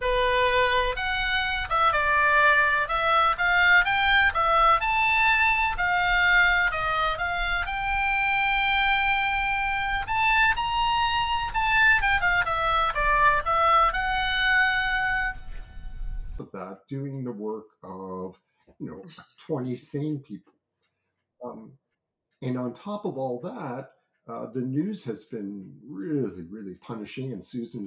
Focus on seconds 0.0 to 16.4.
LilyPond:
\new Staff \with { instrumentName = "oboe" } { \time 4/4 \tempo 4 = 125 b'2 fis''4. e''8 | d''2 e''4 f''4 | g''4 e''4 a''2 | f''2 dis''4 f''4 |
g''1~ | g''4 a''4 ais''2 | a''4 g''8 f''8 e''4 d''4 | e''4 fis''2. | }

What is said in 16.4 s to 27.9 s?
of that, doing the work of you know twenty sane people, um, and on top of all that, uh, the news has been really, really punishing. And Susan